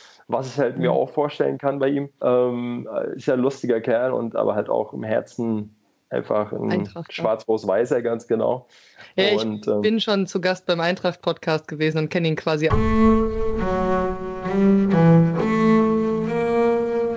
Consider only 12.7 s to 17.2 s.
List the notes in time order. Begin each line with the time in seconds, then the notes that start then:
12.70 A3
13.60 F#3
14.49 G3
14.92 E3
15.40 A3
16.27 A#3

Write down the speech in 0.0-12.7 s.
Was ich halt mhm. mir auch vorstellen kann bei ihm. Ähm, ist ja ein lustiger Kerl und aber halt auch im Herzen einfach ein schwarz-rot-weißer, ganz genau. Ja, und, ich ähm, bin schon zu Gast beim Eintracht-Podcast gewesen und kenne ihn quasi